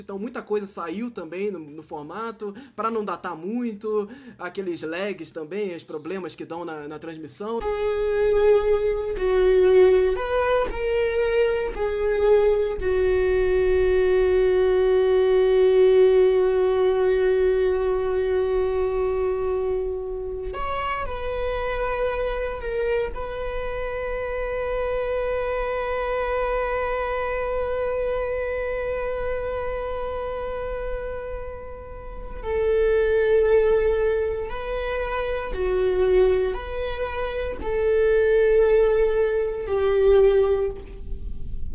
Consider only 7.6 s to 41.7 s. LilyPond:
\new Staff \with { instrumentName = "viola" } { \time 4/4 \tempo 4 = 58 gis'4. fis'4 b'8 ais'4 | gis'4 fis'2.~ | fis'1~ | fis'8 cis''8 b'4. ais'8 b'4~ |
b'1~ | b'1 | a'2 b'4 fis'4 | b'4 a'2 g'4 | }